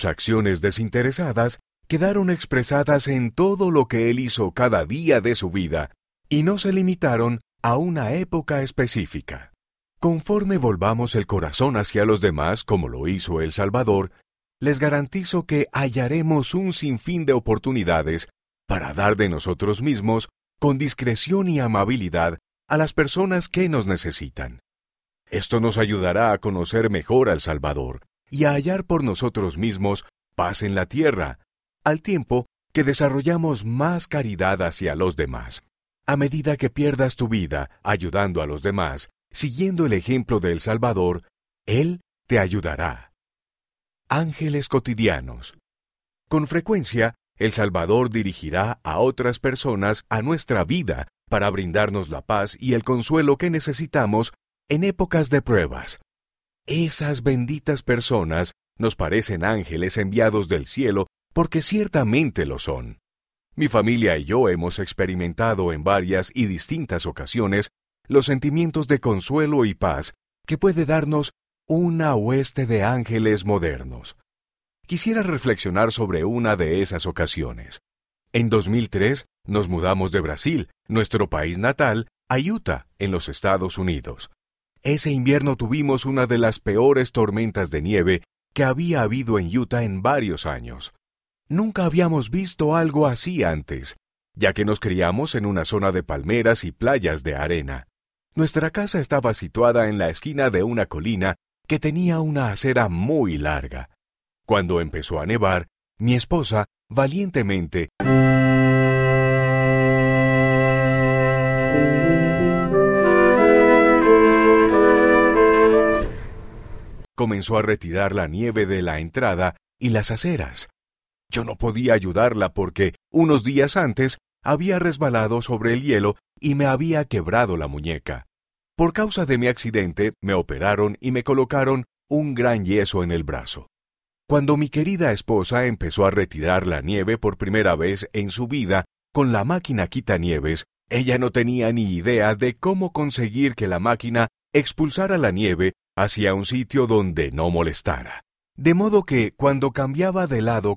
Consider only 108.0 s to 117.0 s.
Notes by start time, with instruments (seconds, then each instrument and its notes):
108.00 tuba C3, cello C4, clarinet G4, trumpet E5
111.71 tuba D3
112.01 tuba E3
112.38 tuba F3
112.69 tuba G3, trumpet D5
113.01 cello B3, clarinet F4
113.36 tuba G#3, clarinet E4, trumpet E5
114.01 cello A3, tuba A3, trumpet C5
114.69 tuba G#3, cello B3, trumpet D5
115.33 tuba A3, cello A3, trumpet C5
115.72 trumpet D5